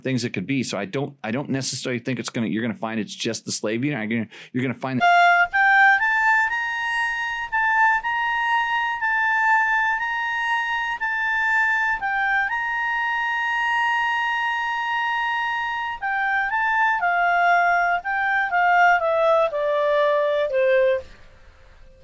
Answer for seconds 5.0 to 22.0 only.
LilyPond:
\new Staff \with { instrumentName = "clarinet" } { \time 4/4 \tempo 4 = 120 f''4 g''4 a''4 ais''4~ | ais''4 a''4 ais''2 | a''2 ais''2 | a''2 g''4 ais''4~ |
ais''1~ | ais''2 g''4 a''4 | f''2 g''4 f''4 | e''4 d''2 c''4 | }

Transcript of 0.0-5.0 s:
things it could be. So I don't I don't necessarily think it's gonna you're gonna find it's just the slave unit. You're gonna, you're gonna find